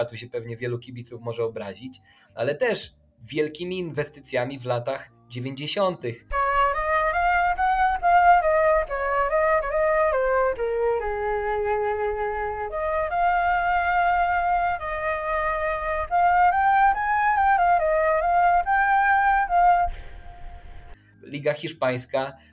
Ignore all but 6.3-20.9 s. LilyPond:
\new Staff \with { instrumentName = "flute" } { \time 4/4 \tempo 4 = 141 cis''4 dis''4 f''4 fis''4 | f''4 dis''4 cis''4 dis''8. cis''16 | dis''4 c''4 ais'4 gis'4~ | gis'2. dis''4 |
f''1 | dis''2. f''4 | g''4 gis''4 g''8 f''8 dis''4 | f''4 g''2 f''4 | }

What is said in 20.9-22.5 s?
Liga Hiszpańska